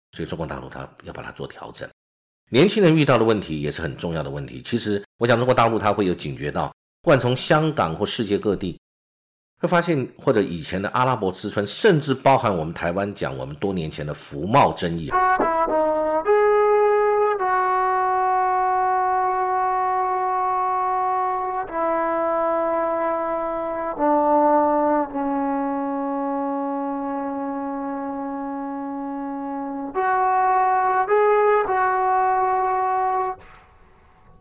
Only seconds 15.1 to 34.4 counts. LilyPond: \new Staff \with { instrumentName = "trombone" } { \time 4/4 \tempo 4 = 105 fis'8 e'8 dis'4 gis'2 | fis'1~ | fis'2.~ fis'8 e'8~ | e'2.~ e'8 d'8~ |
d'4. cis'2~ cis'8~ | cis'1~ | cis'2 fis'2 | gis'4 fis'2. | }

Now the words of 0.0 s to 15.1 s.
所以中国大陆它要把它做调整。年轻人遇到的问题也是很重要的问题。其实我想，中国大陆它会有警觉到。不管从香港或世界各地，会发现或者以前的阿拉伯之春，甚至包含我们台湾讲我们多年前的服贸争议。